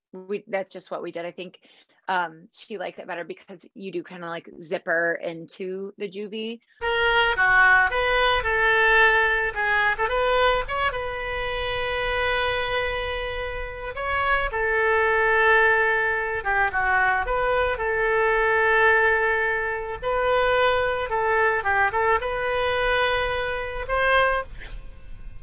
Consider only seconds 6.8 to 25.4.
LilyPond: \new Staff \with { instrumentName = "oboe" } { \time 4/4 \tempo 4 = 109 ais'4 fis'4 b'4 a'4~ | a'4 gis'8. a'16 b'4 cis''8 b'8~ | b'1~ | b'4 cis''4 a'2~ |
a'4. g'8 fis'4 b'4 | a'1 | b'2 a'4 g'8 a'8 | b'2. c''4 | }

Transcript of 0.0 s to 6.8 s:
We that's just what we did. I think um she liked it better because you do kind of like zipper into the Joovy.